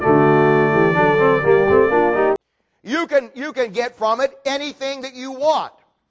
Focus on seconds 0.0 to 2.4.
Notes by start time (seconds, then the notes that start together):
0.00 D3 A3 F#4 D5
0.72 E3 G4
0.94 F#3 D4 A4
1.18 C4
1.42 G3 A#3 G4
1.69 A3 C4
1.89 A#3 D4 F4
2.13 D#4 G4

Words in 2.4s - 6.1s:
You can, you can get from it anything that you want.